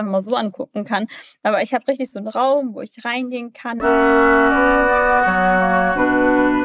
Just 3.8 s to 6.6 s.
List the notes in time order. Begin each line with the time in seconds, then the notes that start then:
3.80 A#3 C#4 F#4 E5
4.50 B3 D5
4.88 B3
5.25 F#3 C#5
5.59 A#3
5.95 B2 D4 B4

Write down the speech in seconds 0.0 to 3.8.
einfach mal so angucken kann, aber ich habe richtig so einen Raum, wo ich reingehen kann.